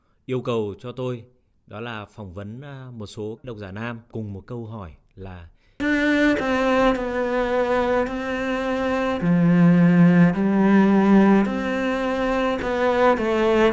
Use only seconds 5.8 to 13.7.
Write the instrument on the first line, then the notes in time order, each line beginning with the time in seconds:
cello
5.80 D4
6.39 C4
6.95 B3
8.06 C4
9.20 F3
10.33 G3
11.45 C4
12.62 B3
13.17 A3